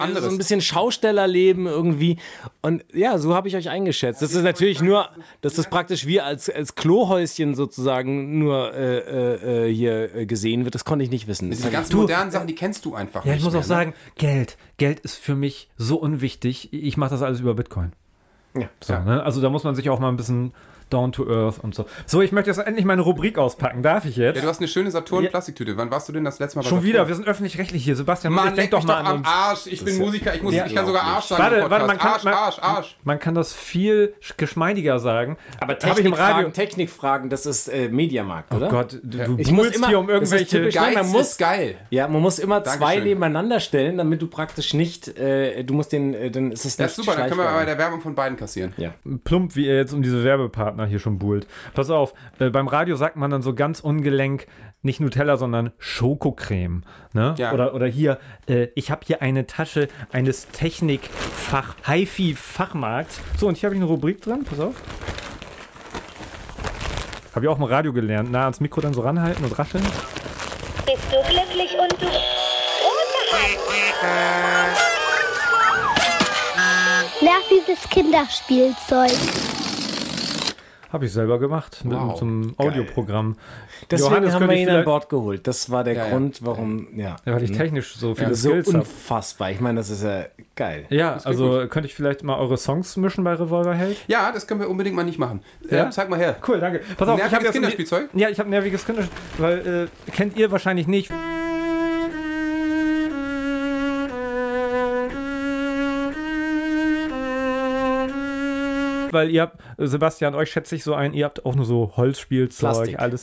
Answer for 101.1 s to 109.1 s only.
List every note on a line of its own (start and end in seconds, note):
101.10 102.10 E4
102.10 103.10 D#4
103.10 104.09 C#4
104.09 105.09 B3
105.12 106.12 C#4
106.12 107.09 D#4
107.09 108.09 C4
108.09 109.09 C#4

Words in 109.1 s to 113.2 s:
weil ihr habt äh, Sebastian, euch schätze ich so ein, ihr habt auch nur so Holzspielzeug, Plastik. alles.